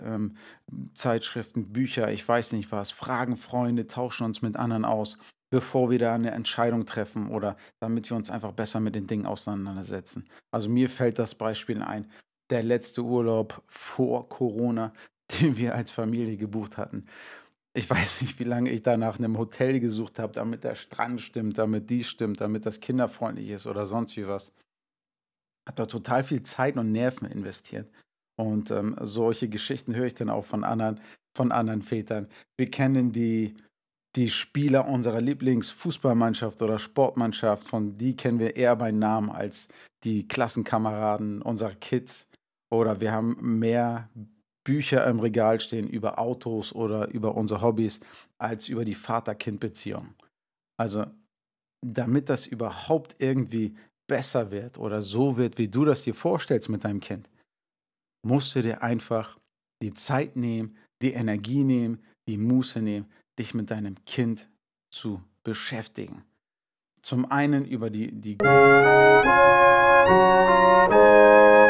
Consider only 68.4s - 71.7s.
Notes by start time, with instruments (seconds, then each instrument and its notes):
68.40 tuba C#3, trombone C#4, horn G#4, trumpet F5
68.82 trombone D#4, trumpet F#5
69.23 tuba C#4, trombone F4, horn C#5, trumpet G#5
70.05 tuba F#3, trombone F#4, trumpet A#5
70.47 trombone F4
70.89 tuba G#3, trombone D#4, horn C5, trumpet G#5